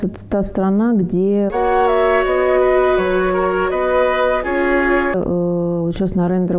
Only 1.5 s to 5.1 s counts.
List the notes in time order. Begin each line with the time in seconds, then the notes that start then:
1.50 A#3 F#4 C#5 F#5
1.87 E5
2.24 B3 D#5
2.60 B4
2.97 F#3 C#5
3.33 A#4
3.70 B3 B4 D#5
4.42 C#4 F4 G#4 C#5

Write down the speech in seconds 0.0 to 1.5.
это та страна, где